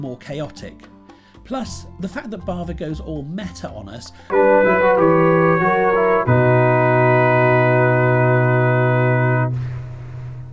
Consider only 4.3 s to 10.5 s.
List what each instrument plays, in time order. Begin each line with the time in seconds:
4.30 tuba G3, trombone D4, horn B4, trumpet B4
4.64 tuba F#3, trombone E4
4.81 trombone F#4
4.97 tuba E3, trombone G4, trumpet C#5
5.59 tuba F#3, trombone F#4, horn A#4
5.95 trombone E4
6.25 tuba B2, trombone D#4, horn F#4, trumpet B4